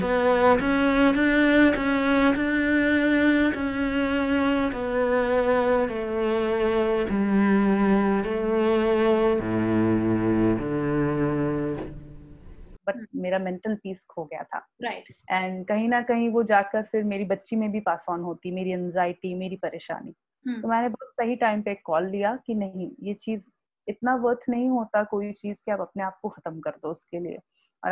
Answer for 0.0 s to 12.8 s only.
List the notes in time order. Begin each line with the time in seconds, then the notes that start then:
0.00 B3
0.59 C#4
1.14 D4
1.75 C#4
2.35 D4
3.53 C#4
4.72 B3
5.88 A3
7.09 G3
8.24 A3
9.40 A2
10.58 D3